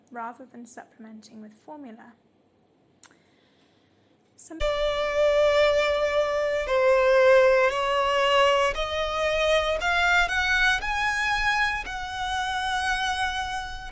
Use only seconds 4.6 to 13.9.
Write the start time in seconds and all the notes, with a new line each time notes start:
4.60 D5
6.66 C5
7.70 C#5
8.74 D#5
9.80 F5
10.28 F#5
10.81 G#5
11.85 F#5